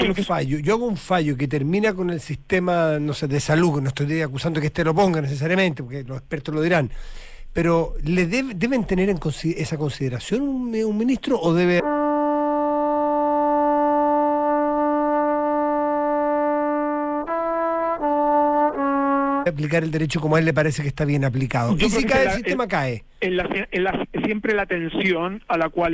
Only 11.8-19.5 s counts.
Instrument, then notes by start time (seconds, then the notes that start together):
trombone
11.80 D4
17.26 E4
18.00 D4
18.73 C#4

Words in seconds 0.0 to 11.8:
¿Qué es un fallo, yo hago un fallo que termina con el sistema, no sé, de salud, no estoy acusando que este lo ponga necesariamente, porque los expertos lo dirán, pero ¿le deb- deben tener en esa consideración un, un ministro o debe